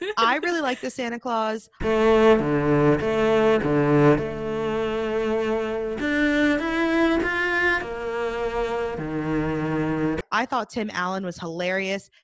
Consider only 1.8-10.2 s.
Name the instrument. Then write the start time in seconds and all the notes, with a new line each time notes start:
cello
1.82 A3
2.39 D3
3.00 A3
3.63 D3
4.18 A3
5.99 D4
6.59 E4
7.23 F4
7.81 A#3
8.98 D#3